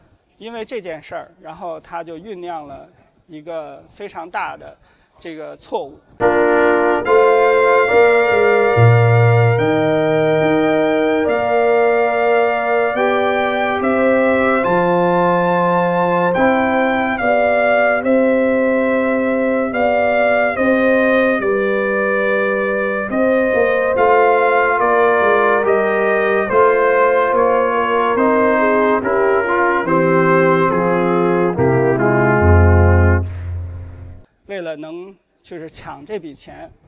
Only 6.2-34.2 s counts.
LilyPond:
<<
  \new Staff \with { instrumentName = "trumpet" } { \time 4/4 \tempo 4 = 71 ais'4 f''2. | g''2 f''2 | g''4 e''4 a''2 | g''4 f''4 e''2 |
f''4 dis''4 d''2 | dis''4 f''4 d''4 dis''4 | c''4 cis''4 c''4 ais'4 | c''4 gis'4 g'8 f'4. | }
  \new Staff \with { instrumentName = "horn" } { \time 4/4 f'4 c''4 d''2 | dis''2 d''2~ | d''4 c''2.~ | c''4 d''4 c''2 |
d''4 c''4 b'2 | c''2 ais'2 | c''4. ais'4 gis'8 g'8 f'8 | g'4 f'4 e'4 c'4 | }
  \new Staff \with { instrumentName = "trombone" } { \time 4/4 d'4 f'4 ais'2~ | ais'1 | g'2 f'2 | e'4 g'2.~ |
g'1~ | g'4 f'2 g'4 | f'2 dis'4 e'8 f'8 | c'2 ais8 gis4. | }
  \new Staff \with { instrumentName = "tuba" } { \time 4/4 ais4 a4 ais8 gis8 ais,4 | dis4 dis'4 ais2 | b4 c'4 f2 | c'4 b4 c'2 |
b4 c'4 g2 | c'8 ais8 a4 ais8 gis8 g4 | a4 ais4 c'4 cis'4 | e4 f4 c4 f,4 | }
>>